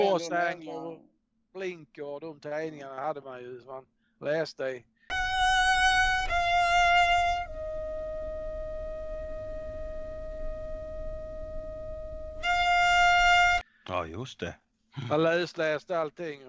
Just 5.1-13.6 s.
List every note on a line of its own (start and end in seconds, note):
5.10 6.28 F#5
6.29 7.45 F5
7.45 12.43 D#5
12.43 13.60 F5